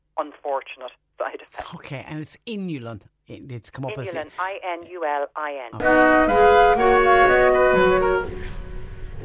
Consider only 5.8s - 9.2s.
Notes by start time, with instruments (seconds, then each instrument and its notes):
5.80 double bass B3, clarinet D#4, oboe F#4, flute D#5
6.27 double bass G#3, clarinet G#4, oboe B4, flute F5
6.75 double bass A#3, clarinet F#4, oboe C#5, flute F#5
7.04 flute F5
7.27 double bass B3, flute D#5
7.53 oboe B4
7.74 double bass F#3, flute C#5
8.00 oboe A#4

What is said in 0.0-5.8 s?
unfortunate side effects. Okay, and it's inulin. It's come up inulin, as I N U L I N.